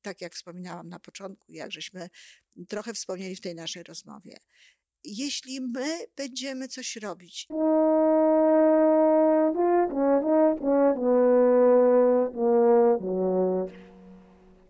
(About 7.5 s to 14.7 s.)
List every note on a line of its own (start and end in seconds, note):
7.50 9.54 D#4
9.54 9.88 F4
9.90 10.21 C#4
10.21 10.55 D#4
10.60 10.95 C#4
10.95 12.32 B3
12.33 13.00 A#3
13.00 13.69 F#3